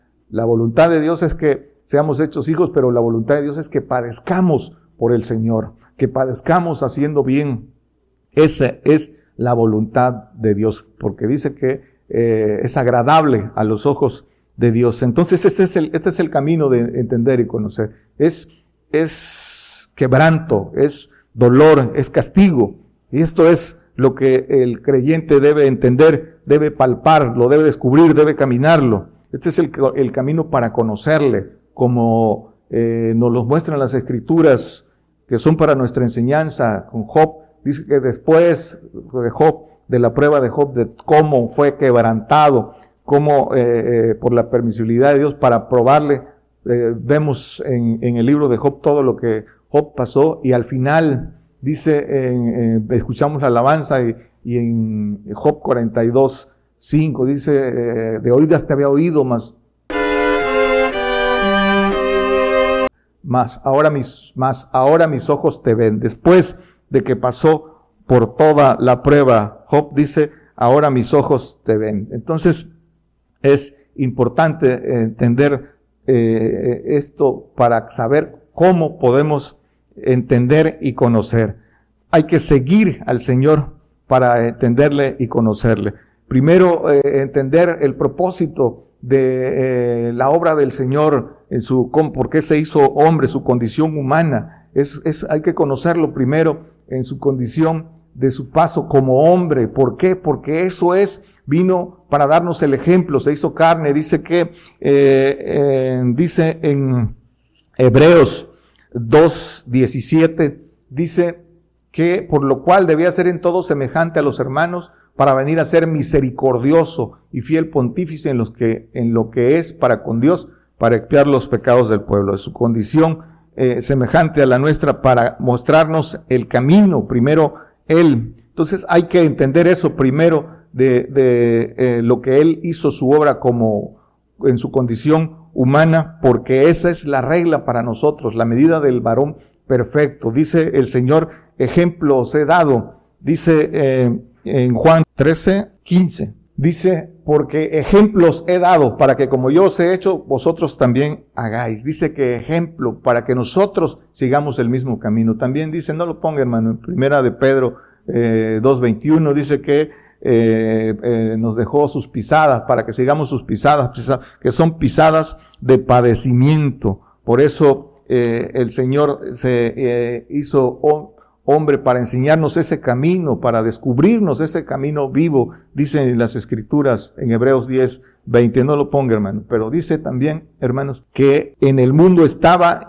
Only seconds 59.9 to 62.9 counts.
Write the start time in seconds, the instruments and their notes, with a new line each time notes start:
59.90 cello D4, viola G#4, violin B4 F5
60.42 cello C4, violin C5
60.90 cello B3, viola G4, violin D5 G5
61.41 cello G3
61.91 cello C4, violin C5 D#5